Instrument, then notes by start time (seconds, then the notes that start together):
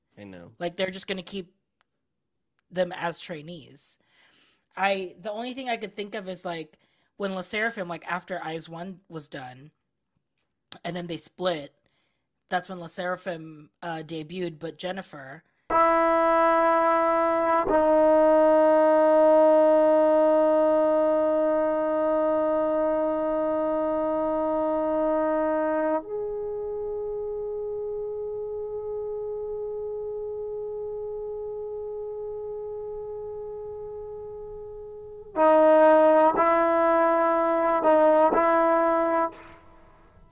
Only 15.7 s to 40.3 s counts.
trombone
15.70 E4
17.69 D#4
26.02 G#4
35.35 D#4
36.36 E4
37.83 D#4
38.33 E4